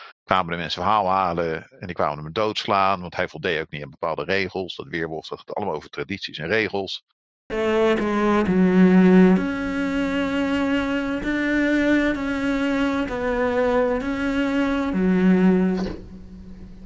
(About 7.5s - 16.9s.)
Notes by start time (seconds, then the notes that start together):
7.50 A3
7.99 G#3
8.47 F#3
9.36 C#4
11.23 D4
12.14 C#4
13.08 B3
14.00 C#4
14.93 F#3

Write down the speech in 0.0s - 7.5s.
kwamen de mensen verhaal halen en die kwamen hem doodslaan, want hij voldeed ook niet aan bepaalde regels. Dat Weerwolf dat gaat allemaal over tradities en regels.